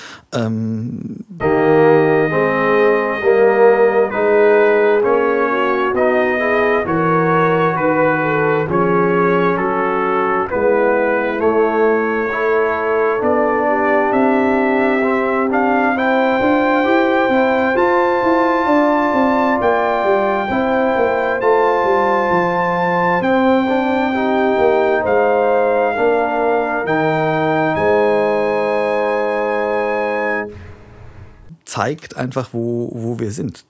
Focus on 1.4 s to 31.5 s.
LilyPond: <<
  \new Staff \with { instrumentName = "trumpet" } { \time 4/4 \tempo 4 = 66 dis''2. b'4 | cis''4 dis''4 cis''4 b'4 | cis''4 a'4 b'4 cis''4~ | cis''4 d''4 e''4. f''8 |
g''2 a''2 | g''2 a''2 | g''2 f''2 | g''4 gis''2. | }
  \new Staff \with { instrumentName = "horn" } { \time 4/4 g'4 gis'4 ais'4 gis'4~ | gis'8 fis'4 gis'8 ais'4 b'8 a'8 | gis'4 fis'4 e'2 | a'4. g'2~ g'8 |
c''2. d''4~ | d''4 c''2.~ | c''4 g'4 c''4 ais'4~ | ais'4 c''2. | }
  \new Staff \with { instrumentName = "trombone" } { \time 4/4 ais4 c'4 ais4 dis'4 | cis'4 dis'8 e'8 fis'2 | cis'2 b4 a4 | e'4 d'2 c'8 d'8 |
e'8 f'8 g'8 e'8 f'2~ | f'4 e'4 f'2 | c'8 d'8 dis'2 d'4 | dis'1 | }
  \new Staff \with { instrumentName = "tuba" } { \time 4/4 dis4 gis4 g4 gis4 | ais4 b4 e4 dis4 | f4 fis4 gis4 a4~ | a4 b4 c'2~ |
c'8 d'8 e'8 c'8 f'8 e'8 d'8 c'8 | ais8 g8 c'8 ais8 a8 g8 f4 | c'4. ais8 gis4 ais4 | dis4 gis2. | }
>>